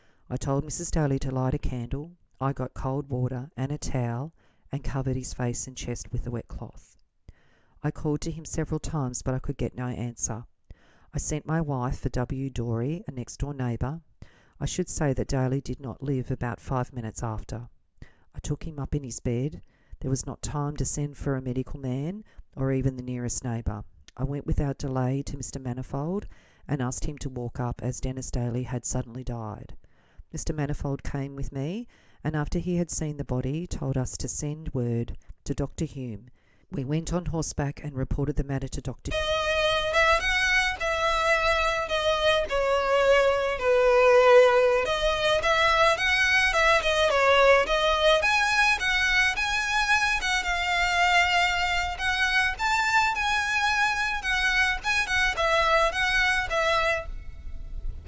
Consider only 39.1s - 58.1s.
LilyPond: \new Staff \with { instrumentName = "violin" } { \time 4/4 \tempo 4 = 107 dis''4. e''8 fis''4 e''4~ | e''4 dis''4 cis''2 | b'2~ b'16 dis''4 e''8.~ | e''16 fis''4 e''8 dis''8 cis''4 dis''8.~ |
dis''16 gis''4 fis''4 gis''4. fis''16~ | fis''16 f''2~ f''8. fis''4 | a''4 gis''2 fis''4 | gis''8 fis''8 e''4 fis''4 e''4 | }